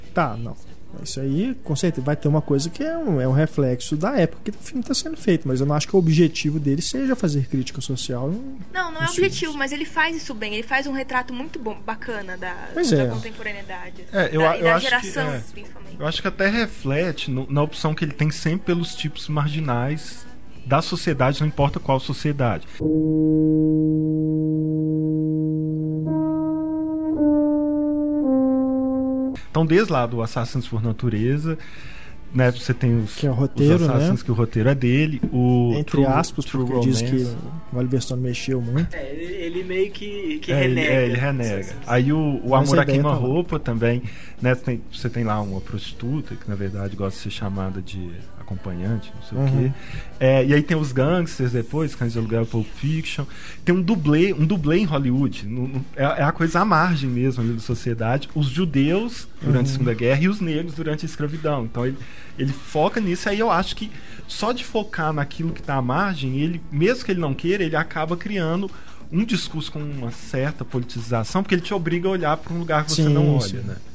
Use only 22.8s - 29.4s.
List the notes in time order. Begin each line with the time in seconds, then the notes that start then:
22.80 D#3
26.05 D#4
27.15 D4
28.22 C4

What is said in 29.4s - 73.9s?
Então, desde lá do Assassinos por Natureza, né, você tem os, Que é o roteiro, os assassinos né? que o roteiro é dele, o Entre True- aspas, True porque diz que Romance. o Oliver Stone mexeu muito. É, ele, ele meio que, que É, ele, renega. é, ele renega. Aí o, o Amor a a ideia tá. Queima-Roupa também, né? Tem, você tem lá uma prostituta, que na verdade gosta de ser chamada de acompanhante, não sei Uhum. o quê. É, e aí tem os gangsters depois, Cães de Aluguel Pulp Fiction. Tem um dublê, um dublê em Hollywood. No- no- é, é a coisa à margem mesmo ali da sociedade. Os judeus durante Uhum. a Segunda Guerra e os negros durante a escravidão. Então ele, ele foca nisso. Aí eu acho que só de focar naquilo que está à margem, ele, mesmo que ele não queira, ele acaba criando um discurso com uma certa politização, porque ele te obriga a olhar para um lugar que você Sim, não olha, sim. né?